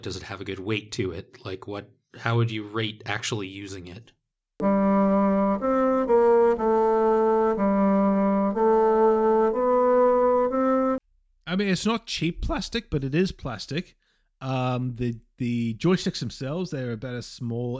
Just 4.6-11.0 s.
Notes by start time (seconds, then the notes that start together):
4.60 G3
5.60 C4
6.07 A#3
6.57 A3
7.56 G3
8.53 A3
9.52 B3
10.49 C4